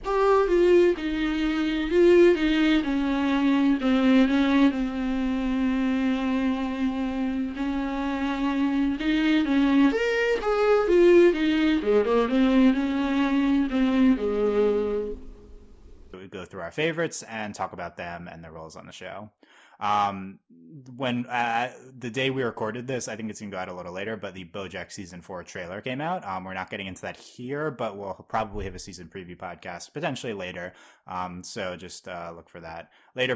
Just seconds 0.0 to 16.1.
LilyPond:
\new Staff \with { instrumentName = "viola" } { \time 4/4 \tempo 4 = 127 g'4 f'4 dis'2 | f'4 dis'4 cis'2 | c'4 cis'4 c'2~ | c'1 |
cis'2. dis'4 | cis'4 ais'4 gis'4 f'4 | dis'4 gis8 ais8 c'4 cis'4~ | cis'4 c'4 gis2 | }